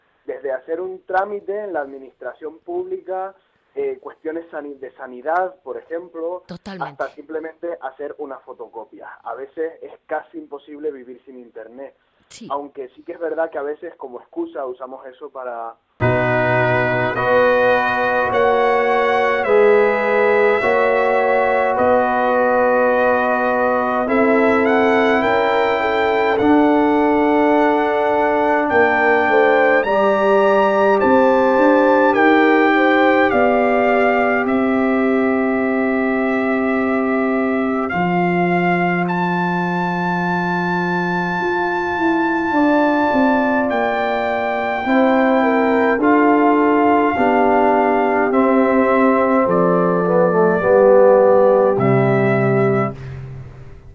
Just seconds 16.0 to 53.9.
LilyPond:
<<
  \new Staff \with { instrumentName = "trumpet" } { \time 4/4 \tempo 4 = 52 b'4 dis''4 fis''4 e''4~ | e''4 dis''2 e''8 fis''8 | g''4 fis''2 g''4 | ais''4 a''4 g''4 f''4 |
e''2. f''4 | a''1 | g''2 f''2 | e''4 d''2 e''4 | }
  \new Staff \with { instrumentName = "horn" } { \time 4/4 fis'4 b'4 cis''4 b'4 | cis''4 b'2 a'4 | ais'8 a'2~ a'8 ais'8 c''8 | d''4 c''4 ais'8 c''8 d''4 |
c''1~ | c''2. d''4~ | d''4 c''8 ais'8 a'4 g'4~ | g'4 a'4 g'2 | }
  \new Staff \with { instrumentName = "trombone" } { \time 4/4 dis'4 fis'2 gis'4 | fis'2. e'4~ | e'4 d'2. | g'1~ |
g'2. f'4~ | f'1~ | f'4 e'4 f'4 d'4 | c'4. b16 a16 b4 g4 | }
  \new Staff \with { instrumentName = "tuba" } { \time 4/4 b,4 b4 ais4 gis4 | ais4 b2 c'4 | cis'4 d'2 ais8 a8 | g4 c'8 d'8 dis'4 b4 |
c'2. f4~ | f2 f'8 e'8 d'8 c'8 | ais4 c'4 d'4 b4 | c'4 f4 g4 c4 | }
>>